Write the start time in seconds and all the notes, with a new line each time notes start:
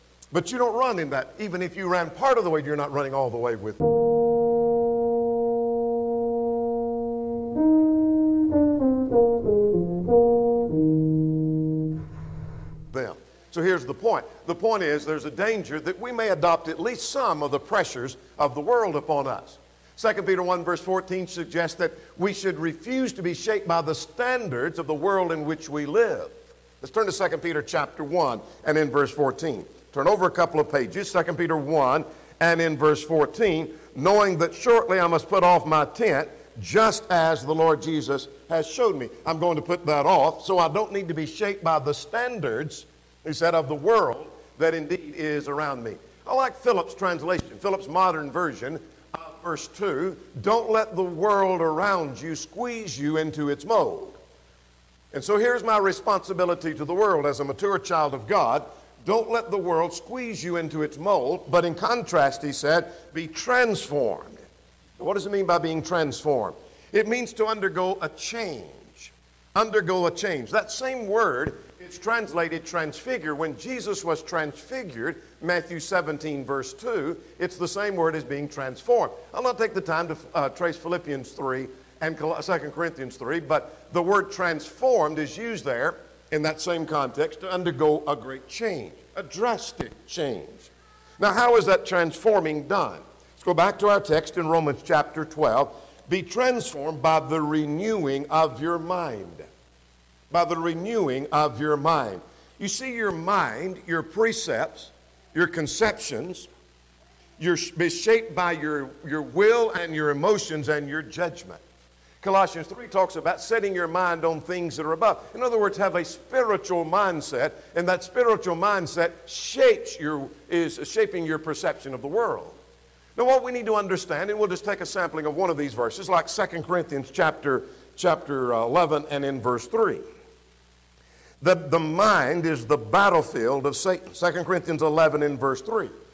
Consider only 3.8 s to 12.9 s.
3.80 A#3
7.55 D#4
8.51 D4
8.79 C4
9.11 A#3
9.44 G#3
9.72 F3
10.07 A#3
10.69 D#3